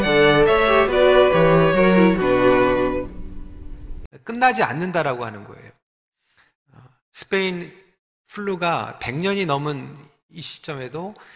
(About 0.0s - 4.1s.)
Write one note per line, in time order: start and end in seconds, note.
0.00 0.47 D3
0.00 0.67 A4
0.00 0.46 D5
0.00 0.43 F#5
0.45 0.86 A3
0.45 0.88 C#5
0.45 0.88 E5
0.67 0.88 G4
0.86 1.29 B3
0.86 1.31 F#4
0.86 1.73 B4
0.86 1.32 D5
1.31 1.73 E3
1.31 1.73 G4
1.31 2.18 C#5
1.73 2.16 F#3
1.73 1.95 F#4
1.73 2.16 A#4
1.96 2.17 E4
2.16 3.03 B2
2.16 3.06 D4
2.16 3.01 F#4
2.16 3.06 B4